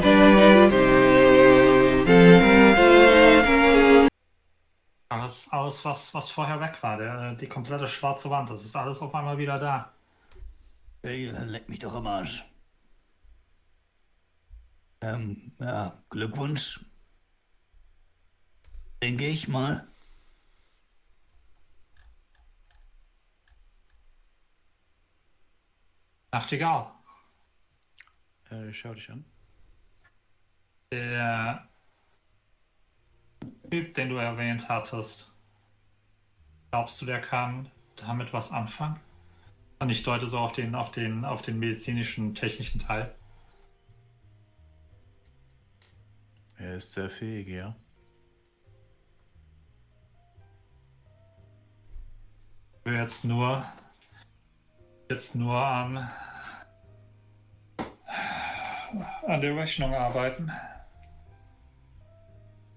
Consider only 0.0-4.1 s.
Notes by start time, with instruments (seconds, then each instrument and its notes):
0.00 cello G3, viola D4, violin B4 D5
0.36 viola D#4
0.54 viola F4
0.69 cello C3, viola D#4, violin G4 C5
2.05 cello F3, viola C4, violin A4 F5
2.40 cello G3, violin A#4
2.75 cello A3, viola F4, violin C5
3.08 viola D#4
3.44 cello A#3, viola C#4, violin A#4
3.73 violin G#4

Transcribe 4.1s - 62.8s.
alles, alles was, was vorher weg war, der, die komplette schwarze Wand, das ist alles auf einmal wieder da. Ey, leck mich doch am Arsch. Ähm, ja, Glückwunsch. Denke ich mal. Nachtigall, Äh, schau dich an. der Typ, den du erwähnt hattest, glaubst du, der kann damit was anfangen? Und ich deute so auf den, auf den, auf den medizinischen, technischen Teil. Er ist sehr fähig, ja. Jetzt nur jetzt nur an an der Rechnung arbeiten.